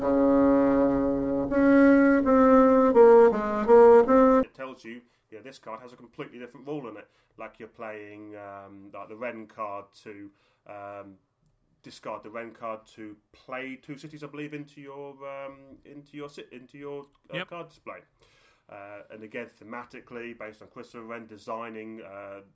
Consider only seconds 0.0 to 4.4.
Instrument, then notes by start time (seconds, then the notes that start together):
bassoon
0.00 C#3
1.49 C#4
2.24 C4
2.93 A#3
3.31 G#3
3.66 A#3
4.06 C4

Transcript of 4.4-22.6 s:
it tells you, yeah, this card has a completely different rule in it. Like you're playing um, like the Ren card to um, discard the Wren card to play two cities, I believe, into your um, into your into your uh, yep. card display. Uh, and again, thematically, based on Christopher Wren designing uh,